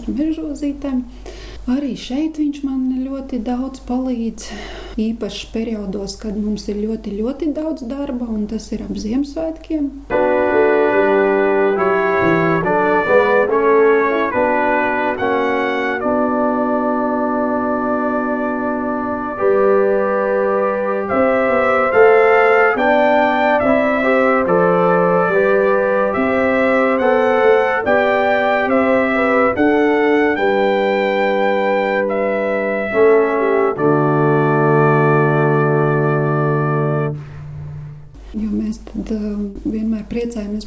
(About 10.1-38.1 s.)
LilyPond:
<<
  \new Staff \with { instrumentName = "trumpet" } { \time 4/4 \tempo 4 = 71 b'2 cis''4 d''4 | cis''4 b'4 fis''4 d''4~ | d''1~ | d''4 e''4 f''4 g''4 |
e''4 d''2 e''4 | fis''4 g''4 e''4 fis''4 | g''2 e''2 | d''1 | }
  \new Staff \with { instrumentName = "horn" } { \time 4/4 fis'4 g'2 a'8 b'8 | a'8. e'16 fis'2.~ | fis'2. b'4~ | b'4 c''2 d''4~ |
d''8 c''4. b'4 c''4~ | c''4 d''4 c''8 b'8 a'4 | b'2. a'8 g'8 | fis'1 | }
  \new Staff \with { instrumentName = "trombone" } { \time 4/4 d'2 e'4 d'8 b8 | cis'4 d'4 cis'4 d'4~ | d'2. g'4~ | g'2 a'4 d'4 |
e'8 g'8 a'4 g'2 | a'4 g'2 d'4~ | d'2. cis'4 | a1 | }
  \new Staff \with { instrumentName = "tuba" } { \time 4/4 b8 a8 g4 fis8 e8 fis8 gis8 | a4 b4 ais4 b4~ | b2. g4~ | g4 c'8 b8 a4 b4 |
c'4 f4 g4 c'4 | b8 a8 b4 c'4 d'4 | g2. a4 | d1 | }
>>